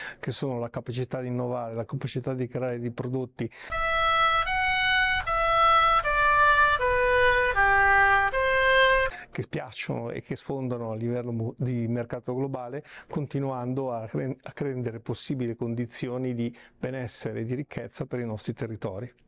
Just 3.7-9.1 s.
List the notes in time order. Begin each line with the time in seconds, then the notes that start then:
3.70 E5
4.45 F#5
5.26 E5
6.03 D5
6.79 B4
7.54 G4
8.32 C5